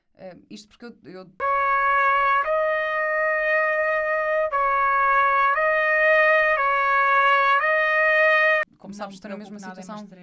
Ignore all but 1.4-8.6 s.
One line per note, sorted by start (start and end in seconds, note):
1.40 2.43 C#5
2.44 4.51 D#5
4.51 5.54 C#5
5.54 6.57 D#5
6.57 7.59 C#5
7.59 8.63 D#5